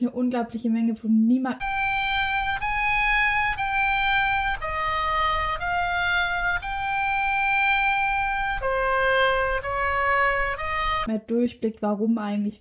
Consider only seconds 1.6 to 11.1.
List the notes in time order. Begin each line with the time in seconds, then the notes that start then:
1.60 G5
2.60 G#5
3.57 G5
4.61 D#5
5.59 F5
6.61 G5
8.61 C5
9.62 C#5
10.57 D#5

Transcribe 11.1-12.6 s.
mehr durchblickt, warum eigentlich